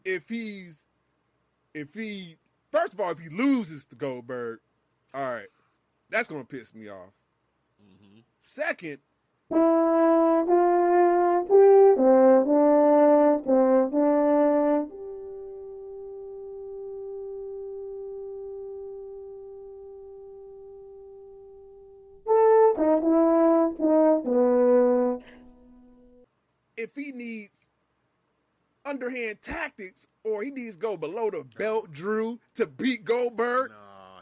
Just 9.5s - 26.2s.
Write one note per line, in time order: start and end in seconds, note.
9.51 10.47 E4
10.47 11.45 F4
11.49 11.96 G4
11.96 12.45 C4
12.45 13.43 D4
13.46 13.91 C4
13.91 14.89 D4
14.89 22.26 G4
22.26 22.75 A4
22.77 23.01 D#4
23.01 23.75 E4
23.79 24.24 D#4
24.24 25.22 B3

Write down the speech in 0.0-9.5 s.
if he's if he first of all if he loses to Goldberg, all right, that's gonna piss me off. Mm-hmm. Second,